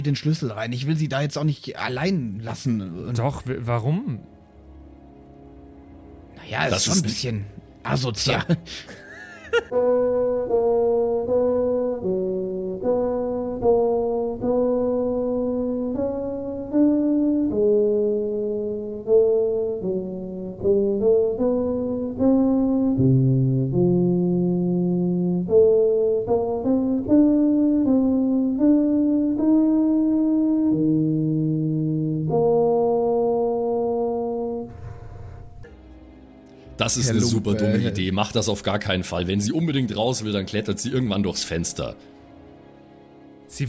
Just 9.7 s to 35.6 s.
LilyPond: \new Staff \with { instrumentName = "tuba" } { \time 4/4 \tempo 4 = 77 b4 ais4 b4 fis4 | b4 ais4 b2 | cis'4 d'4 gis2 | a4 fis4 g8 a8 b4 |
c'4 c4 f2~ | f16 a4 ais8 c'8 d'4 c'8.~ | c'16 d'4 dis'4.~ dis'16 dis4~ | dis4 ais2. | }